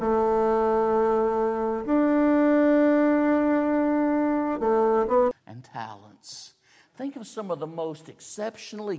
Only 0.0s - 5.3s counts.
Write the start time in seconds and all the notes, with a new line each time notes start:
0.00 A3
1.85 D4
4.59 A3
5.07 B3